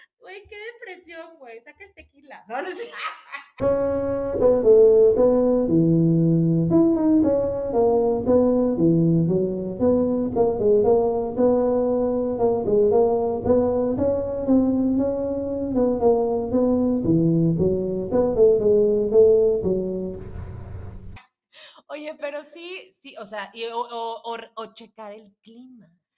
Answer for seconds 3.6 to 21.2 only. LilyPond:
\new Staff \with { instrumentName = "tuba" } { \time 4/4 \tempo 4 = 116 cis'4. b8 a4 b4 | e2 e'8 dis'8 cis'4 | ais4 b4 e4 fis4 | b4 ais8 gis8 ais4 b4~ |
b4 ais8 gis8 ais4 b4 | cis'4 c'4 cis'4. b8 | ais4 b4 e4 fis4 | b8 a8 gis4 a4 fis4 | }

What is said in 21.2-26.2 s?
Oye, pero sí, sí, o sea, y, o, o- o- o checar el clima.